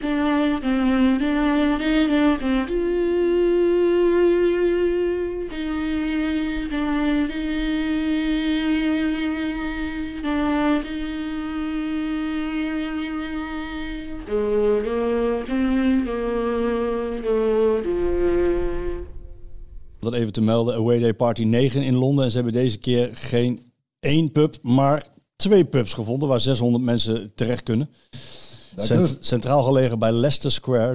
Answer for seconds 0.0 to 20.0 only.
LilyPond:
\new Staff \with { instrumentName = "viola" } { \time 4/4 \tempo 4 = 101 d'4 c'4 d'4 dis'8 d'8 | c'8 f'2.~ f'8~ | f'4~ f'16 dis'2 d'8.~ | d'16 dis'2.~ dis'8.~ |
dis'4~ dis'16 d'4 dis'4.~ dis'16~ | dis'1 | gis4 ais4 c'4 ais4~ | ais4 a4 f2 | }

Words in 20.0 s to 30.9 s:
dat even te melden. Away day party 9 in Londen. En ze hebben deze keer geen één pub, maar twee pubs gevonden waar 600 mensen terecht kunnen. Cent- centraal gelegen bij Leicester Square,